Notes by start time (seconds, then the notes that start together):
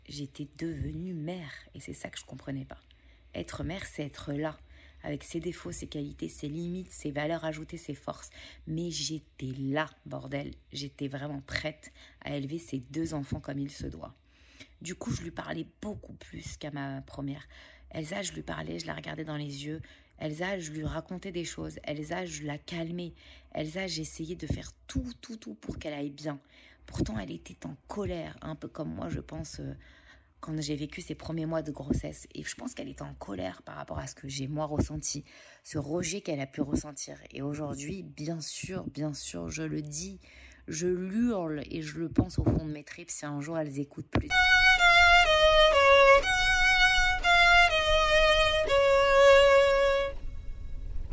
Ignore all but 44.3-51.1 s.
44.30 F#5
44.78 F5
45.25 D#5
45.73 C#5
46.22 F#5
47.23 F5
47.69 D#5
48.67 C#5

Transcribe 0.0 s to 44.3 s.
j'étais devenue mère. Et c'est ça que je comprenais pas. Être mère, c'est être là, avec ses défauts, ses qualités, ses limites, ses valeurs ajoutées, ses forces. Mais j'étais là, bordel. J'étais vraiment prête à élever ces deux enfants comme il se doit. Du coup, je lui parlais beaucoup plus qu'à ma première. Elsa, je lui parlais, je la regardais dans les yeux. Elsa, je lui racontais des choses. Elsa, je la calmais. Elsa, j'essayais de faire tout, tout, tout pour qu'elle aille bien. Pourtant, elle était en colère, un peu comme moi, je pense, euh, quand j'ai vécu ces premiers mois de grossesse. Et je pense qu'elle était en colère par rapport à ce que j'ai moi ressenti, ce rejet qu'elle a pu ressentir. Et aujourd'hui, bien sûr, bien sûr, je le dis, je l'hurle et je le pense au fond de mes tripes si un jour elles écoutent plus